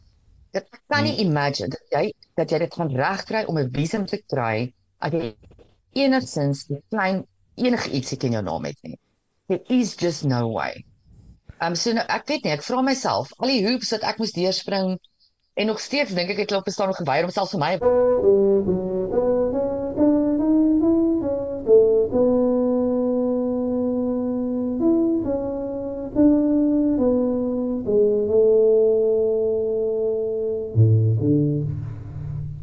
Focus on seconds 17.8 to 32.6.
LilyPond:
\new Staff \with { instrumentName = "tuba" } { \time 4/4 \tempo 4 = 139 b4 g4 fis4 b4 | cis'4 d'4 dis'4 e'4 | cis'4 a4 b2~ | b1~ |
b16 e'4 cis'2 d'8.~ | d'4~ d'16 b2 gis8.~ | gis16 a2.~ a8.~ | a2 a,4 d4 | }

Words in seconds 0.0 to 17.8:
Dit ek kan nie imagine dat jy dat jy dit gaan regkry om 'n visum te kry as jy enigsins 'n klein enige ietsie in jou naam het nie. There is just no way. Um so nou, ek weet nie, ek vra myself, al die hoops wat ek moes deurspring en nog steeds dink ek het klop bestaan nog geweier om selfs vir my 'n